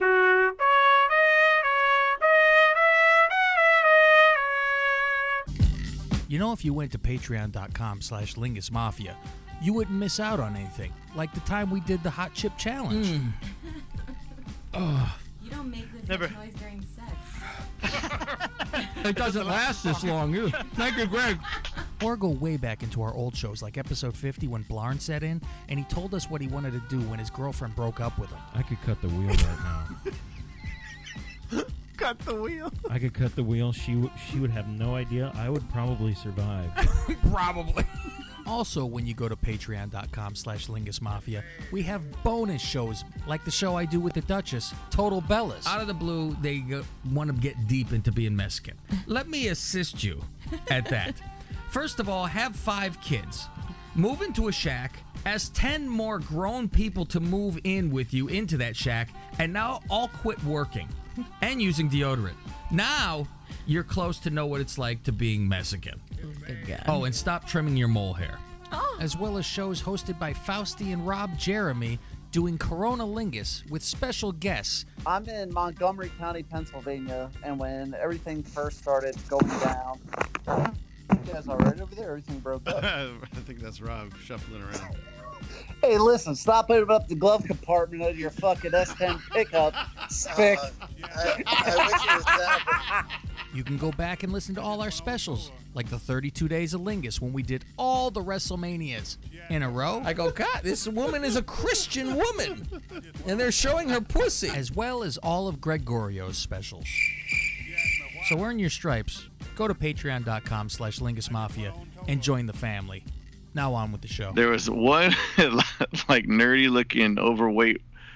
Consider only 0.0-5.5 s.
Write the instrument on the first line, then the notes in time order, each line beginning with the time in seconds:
trumpet
0.00 F#4
0.59 C#5
1.09 D#5
1.62 C#5
2.21 D#5
2.74 E5
3.30 F#5
3.56 E5
3.83 D#5
4.35 C#5